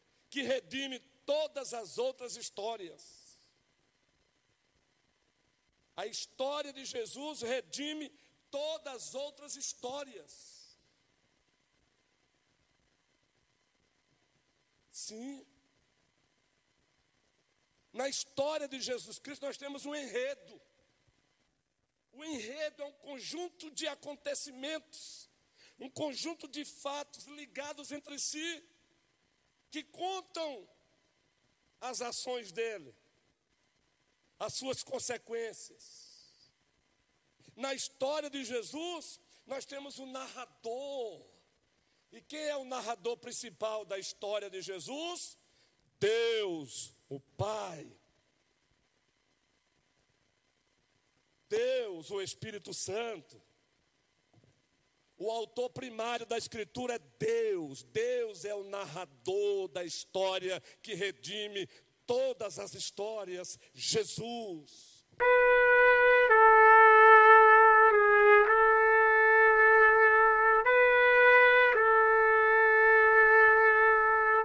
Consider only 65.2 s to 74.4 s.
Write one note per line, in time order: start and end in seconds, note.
65.20 66.29 B4
66.29 67.91 A4
67.91 68.46 G#4
68.47 70.65 A4
70.65 71.74 B4
71.75 74.44 A4